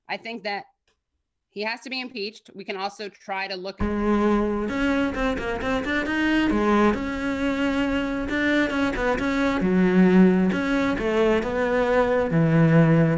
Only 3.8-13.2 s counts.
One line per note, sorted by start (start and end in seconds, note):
3.80 4.68 G#3
4.68 5.13 C#4
5.14 5.37 C4
5.38 5.61 A#3
5.61 5.84 C4
5.84 6.06 D4
6.06 6.50 D#4
6.50 6.93 G#3
6.93 8.28 C#4
8.29 8.70 D4
8.70 8.92 C#4
8.96 9.18 B3
9.19 9.60 C#4
9.60 10.50 F#3
10.52 10.96 C#4
10.98 11.42 A3
11.42 12.30 B3
12.30 13.17 E3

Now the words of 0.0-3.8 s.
I think that he has to be impeached. We can also try to look